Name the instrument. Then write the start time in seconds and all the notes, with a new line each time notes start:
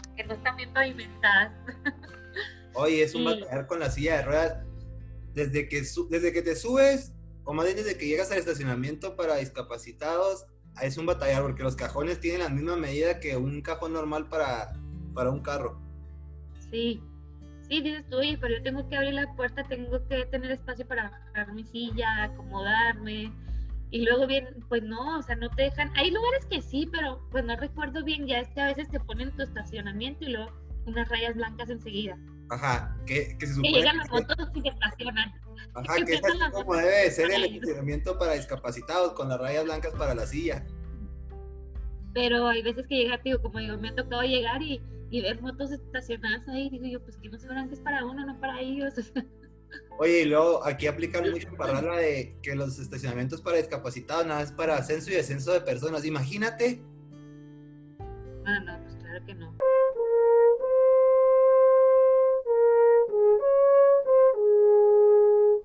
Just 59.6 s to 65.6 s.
horn
59.60 C5
59.95 A#4
60.59 C5
62.45 A#4
63.09 G#4
63.39 C#5
64.04 C5
64.33 G#4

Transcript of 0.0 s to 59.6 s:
no están bien pavimentadas. Oye, es un batallar con la silla de ruedas. Desde que, desde que te subes o más bien desde que llegas al estacionamiento para discapacitados, es un batallar porque los cajones tienen la misma medida que un cajón normal para, para un carro. Sí, sí, dices tú, pero yo tengo que abrir la puerta, tengo que tener espacio para bajar mi silla, acomodarme. Y luego bien, pues no, o sea, no te dejan. Hay lugares que sí, pero pues no recuerdo bien, ya es que a veces te ponen tu estacionamiento y luego unas rayas blancas enseguida. Ajá, que, que se supone. Que llegan los motos y se estacionan. Ajá, que es como debe ser el estacionamiento para discapacitados, con las rayas blancas para la silla. Pero hay veces que llega, tío, como digo, me ha tocado llegar y, y ver motos estacionadas ahí, digo yo, pues que no sabrán que es para uno, no para ellos. Oye, y luego aquí aplican mucho para la de que los estacionamientos para discapacitados nada es para ascenso y descenso de personas. Imagínate. Ah, no, pues claro que no.